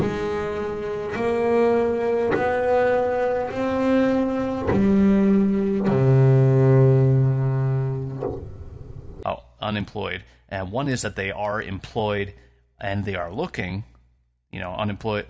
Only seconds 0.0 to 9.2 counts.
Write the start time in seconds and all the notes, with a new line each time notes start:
0.00 G#3
1.16 A#3
2.34 B3
3.51 C4
4.70 G3
5.87 C3